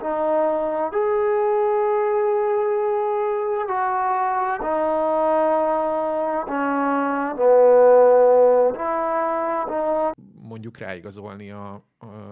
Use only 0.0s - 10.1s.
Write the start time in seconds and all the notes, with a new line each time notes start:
0.00 D#4
0.91 G#4
3.68 F#4
4.62 D#4
6.47 C#4
7.36 B3
8.74 E4
9.68 D#4